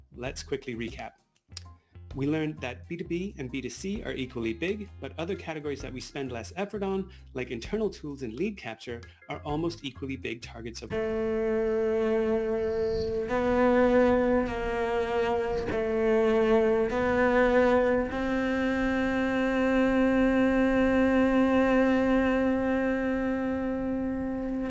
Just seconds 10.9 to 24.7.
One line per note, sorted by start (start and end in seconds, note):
10.91 13.28 A3
13.28 14.47 B3
14.47 15.67 A#3
15.71 16.90 A3
16.90 18.10 B3
18.11 24.70 C4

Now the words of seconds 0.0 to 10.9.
Let's quickly recap. We learned that B2B and B2C are equally big, but other categories that we spend less effort on, like internal tools and lead capture, are almost equally big targets of